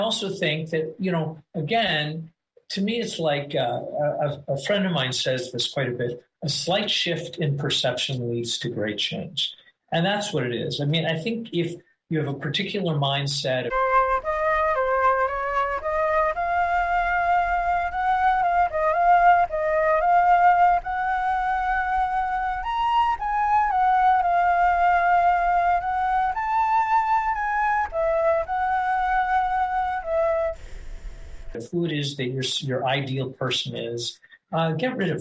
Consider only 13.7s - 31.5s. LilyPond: \new Staff \with { instrumentName = "flute" } { \time 4/4 \tempo 4 = 114 c''4 dis''4 c''4 cis''4 | dis''4 f''2. | fis''4 f''8 dis''8 f''4 dis''4 | f''4. fis''2~ fis''8~ |
fis''4 ais''4 gis''4 fis''4 | f''2. fis''4 | a''2 gis''4 e''4 | fis''2. e''4 | }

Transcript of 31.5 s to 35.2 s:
of who it is that your, your ideal person is, uh, get rid of